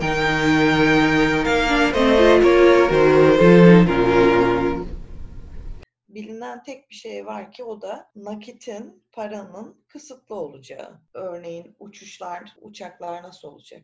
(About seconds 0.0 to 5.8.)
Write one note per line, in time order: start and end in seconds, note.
0.00 1.46 D#3
0.00 1.68 D#4
0.00 1.91 A#4
0.00 1.44 G5
1.44 1.93 A#3
1.44 1.92 F5
1.68 1.92 D4
1.91 2.41 A3
1.91 2.17 C4
1.91 2.40 C5
1.91 2.42 D#5
2.17 2.88 F4
2.42 2.90 A#3
2.42 3.37 A#4
2.42 2.91 C#5
2.88 3.38 D#3
2.88 3.37 F#4
2.88 3.86 C5
3.37 3.86 F3
3.37 3.64 F4
3.37 3.85 A4
3.65 3.87 D#4
3.86 4.83 A#2
3.86 4.83 C#4
3.86 4.83 F4
3.86 4.82 A#4